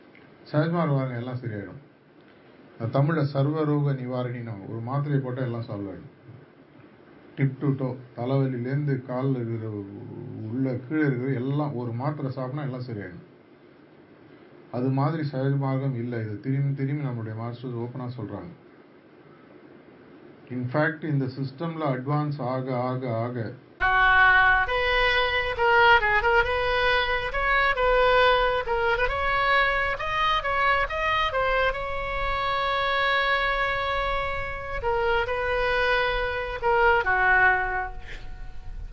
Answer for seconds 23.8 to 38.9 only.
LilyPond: \new Staff \with { instrumentName = "oboe" } { \time 4/4 \tempo 4 = 136 fis'2 b'2 | ais'4 gis'8 ais'8 b'2 | cis''4 b'2 ais'8. b'16 | cis''2 dis''4 cis''4 |
dis''4 c''4 cis''2~ | cis''1~ | cis''4 ais'4 b'2~ | b'4 ais'4 fis'2 | }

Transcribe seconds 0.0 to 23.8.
சஹஜ்மார் வாருங்க எல்லாம் சரியாயிடும். தமிழில் சர்வரோக நிவாரணின்னு ஒரு மாத்திரையை போட்டால் எல்லாம் சால்வ் ஆகிடும் டிப் டு டோ தலைவலிலேருந்து காலில் இருக்கிற உள்ள கீழே இருக்கிற எல்லாம் ஒரு மாத்திரை சாப்பிட்னா எல்லாம் சரியாயிடும். அது மாதிரி சகஜ மார்க்கம் இல்லை. இது திரும்பி திரும்பி நம்மளுடைய மாஸ்டர்ஸ் ஓப்பனாக சொல்கிறாங்க இன்ஃபேக்ட் இந்த சிஸ்டமில் அட்வான்ஸ் ஆக ஆக ஆக